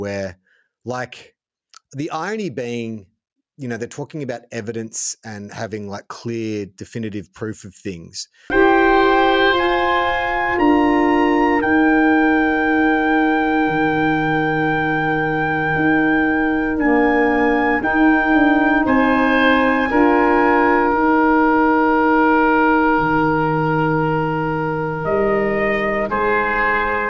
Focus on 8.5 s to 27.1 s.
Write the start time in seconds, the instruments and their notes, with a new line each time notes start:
8.50 tuba E4, saxophone G4, oboe C5, trumpet G5
9.51 tuba F4, saxophone F4
9.57 trumpet G#5
10.57 tuba D4, oboe A#4, trumpet A#5
11.59 saxophone D#4, tuba D#4, trumpet G5
13.67 tuba D#3
15.75 tuba D#4
16.76 saxophone A#3, tuba D4, trumpet G#5
17.81 saxophone D#4, tuba D#4, trumpet G5
18.33 tuba D4
18.85 tuba C4, oboe C5, trumpet G#5
19.90 tuba D4, saxophone F4, oboe A#4
20.90 tuba D#4, saxophone D#4, trumpet G5
22.98 tuba D#3
25.04 tuba G3, trumpet D#5
26.09 tuba G#3, oboe G#4, trumpet C5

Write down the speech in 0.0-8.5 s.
Where like the irony being, you know, they're talking about evidence and having like clear, definitive proof of things.